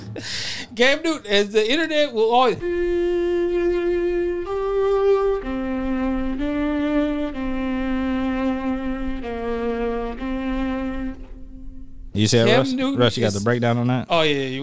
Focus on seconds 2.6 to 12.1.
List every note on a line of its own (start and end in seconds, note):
2.60 4.45 F4
4.45 5.41 G4
5.43 6.38 C4
6.38 7.33 D4
7.33 9.22 C4
9.22 10.17 A#3
10.18 11.14 C4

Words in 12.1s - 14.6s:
you said Cam Russ, Russ you got is- the breakdown on that Oh yeah, you